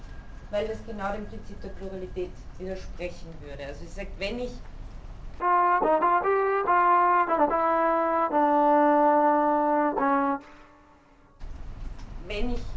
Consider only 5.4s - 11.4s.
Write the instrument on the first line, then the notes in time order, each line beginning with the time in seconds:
trombone
5.40 F4
5.83 D#4
6.01 F4
6.23 G4
6.66 F4
7.27 E4
7.37 D4
7.49 E4
8.31 D4
9.98 C#4